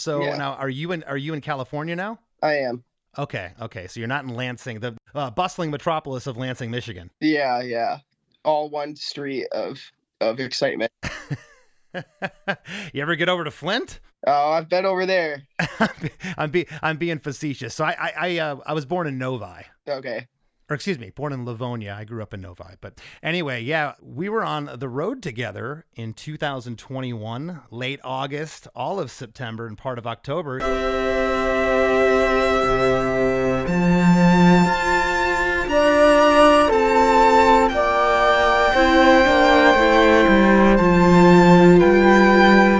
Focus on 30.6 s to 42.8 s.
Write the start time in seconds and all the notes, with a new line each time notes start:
30.60 C4 G4 C5 E5
32.63 C3
33.66 F3 F4 A5
34.64 F4
35.67 D4 D5 A#5
36.68 C4 A4 A5
37.68 A#3 D5 G5
38.73 C4 E4 C5
39.25 A#3 D4
39.74 A3 E4
40.28 G3
40.77 F3 F4 A5
41.78 G3 B4 G5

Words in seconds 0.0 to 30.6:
So Yeah. now, are you in? Are you in California now? I am. Okay. Okay. So you're not in Lansing, the uh, bustling metropolis of Lansing, Michigan. Yeah, yeah. All one street of of excitement. you ever get over to Flint? Oh, I've been over there. I'm be I'm being facetious. So I I I, uh, I was born in Novi. Okay. Or excuse me, born in Livonia. I grew up in Novi. But anyway, yeah, we were on the road together in 2021, late August, all of September, and part of October.